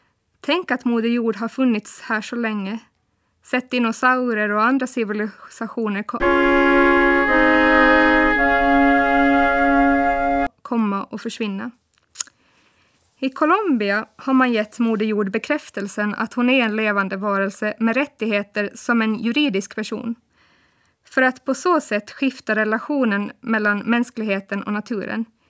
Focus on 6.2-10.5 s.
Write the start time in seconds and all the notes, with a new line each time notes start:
6.20 C#4 F4 G#4 C#5
7.26 C4 D#4 D#5
8.34 C#4 F5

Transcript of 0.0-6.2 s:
Tänk att Moder Jord har funnits här så länge, sett dinosaurier och andra civilisationer